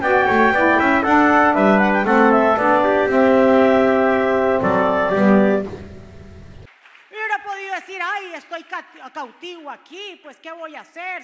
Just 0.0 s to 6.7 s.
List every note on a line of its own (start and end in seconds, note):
0.00 0.26 B3
0.00 0.53 F#4
0.00 0.26 D5
0.00 1.03 G5
0.26 0.50 A3
0.26 0.52 C#5
0.50 0.76 B3
0.50 1.05 E4
0.50 0.79 D5
0.79 1.05 C#4
0.79 1.02 E5
1.02 2.04 D4
1.02 1.54 D4
1.02 1.54 A4
1.02 1.54 F#5
1.54 2.04 G3
1.54 2.05 B4
1.54 1.78 E5
1.78 1.91 F#5
1.93 2.05 G5
2.04 2.55 A3
2.04 2.56 C4
2.04 2.83 A4
2.04 2.31 F#5
2.31 2.57 E5
2.56 3.07 B3
2.56 3.07 D4
2.56 3.08 D5
2.84 4.63 G4
3.07 4.60 C4
3.07 5.13 C4
3.07 4.61 E5
4.61 5.13 F#3
4.61 5.10 A4
4.61 5.64 D5
5.10 5.65 G3
5.10 5.65 B3
5.10 5.62 G4